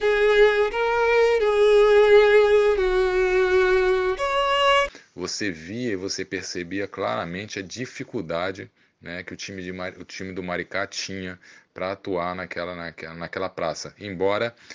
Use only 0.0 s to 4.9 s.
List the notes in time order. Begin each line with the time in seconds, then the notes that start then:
0.00 G#4
0.71 A#4
1.40 G#4
2.77 F#4
4.17 C#5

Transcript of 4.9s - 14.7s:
você via e você percebia claramente a dificuldade né, que o time, de, o time do Maricá tinha para atuar naquela, naquela, naquela praça. Embora